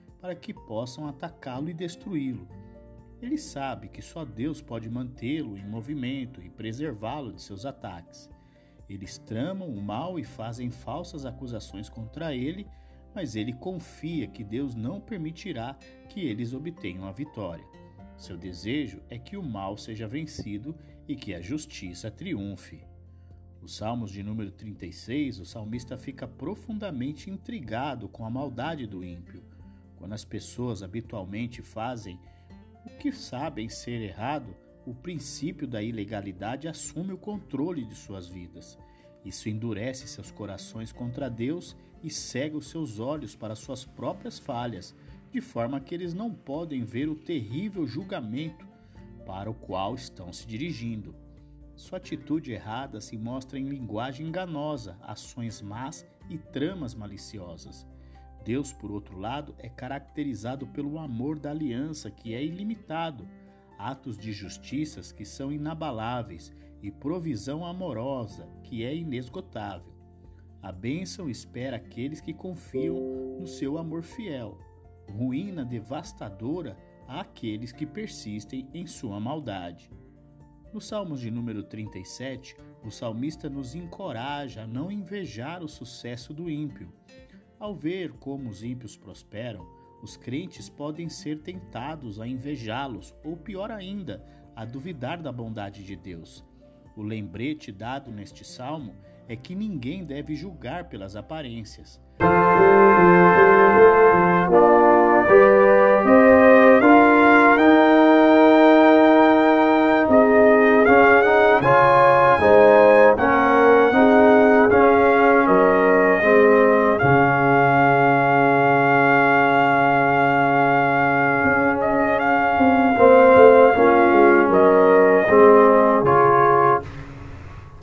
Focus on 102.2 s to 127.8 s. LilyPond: <<
  \new Staff \with { instrumentName = "trumpet" } { \time 4/4 \tempo 4 = 78 c''2. d''4~ | d''4 dis''4 f''4 g''4~ | g''2~ g''16 dis''4 f''8 fis''16~ | fis''16 gis''2 fis''4.~ fis''16~ |
fis''16 f''4 dis''2 f''8.~ | f''1~ | f''4. dis''8 f''2~ | f''4 dis''2 cis''4 | }
  \new Staff \with { instrumentName = "horn" } { \time 4/4 a'2. f'4 | b'4 c''4 ais'2~ | ais'2~ ais'16 gis'4.~ gis'16~ | gis'16 cis''4 c''4 ais'4 gis'8.~ |
gis'4~ gis'16 ais'4 gis'4.~ gis'16~ | gis'1~ | gis'2. c''4 | f'4 ais'4 gis'2 | }
  \new Staff \with { instrumentName = "trombone" } { \time 4/4 f'2. d'4 | g'2 f'4 dis'4~ | dis'2.~ dis'16 cis'8 dis'16~ | dis'16 f'4 dis'4 cis'4 dis'8.~ |
dis'16 cis'2 c'4 cis'8.~ | cis'1~ | cis'2. c'4 | cis'2 c'4 f'4 | }
  \new Staff \with { instrumentName = "tuba" } { \time 4/4 f8 g8 f8 g8 a8 f8 ais4 | g4 c'4 d'4 dis'4~ | dis'2~ dis'16 c'4 cis'8.~ | cis'16 cis4 gis4 ais4 c'8.~ |
c'16 cis'4 fis4 gis4 cis8.~ | cis1~ | cis4 cis'4. c'8 ais8 a8 | ais8 gis8 fis4 gis4 cis4 | }
>>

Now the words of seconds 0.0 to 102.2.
para que possam atacá-lo e destruí-lo. Ele sabe que só Deus pode mantê-lo em movimento e preservá-lo de seus ataques. Eles tramam o mal e fazem falsas acusações contra ele, mas ele confia que Deus não permitirá que eles obtenham a vitória. Seu desejo é que o mal seja vencido e que a justiça triunfe. Os Salmos de número 36, o salmista fica profundamente intrigado com a maldade do ímpio. Quando as pessoas habitualmente fazem o que sabem ser errado, o princípio da ilegalidade assume o controle de suas vidas. Isso endurece seus corações contra Deus e cega os seus olhos para suas próprias falhas, de forma que eles não podem ver o terrível julgamento para o qual estão se dirigindo. Sua atitude errada se mostra em linguagem enganosa, ações más e tramas maliciosas. Deus, por outro lado, é caracterizado pelo amor da aliança, que é ilimitado, atos de justiças que são inabaláveis e provisão amorosa, que é inesgotável. A bênção espera aqueles que confiam no seu amor fiel, ruína devastadora àqueles que persistem em sua maldade. No Salmos de número 37, o salmista nos encoraja a não invejar o sucesso do ímpio. Ao ver como os ímpios prosperam, os crentes podem ser tentados a invejá-los, ou pior ainda, a duvidar da bondade de Deus. O lembrete dado neste salmo é que ninguém deve julgar pelas aparências.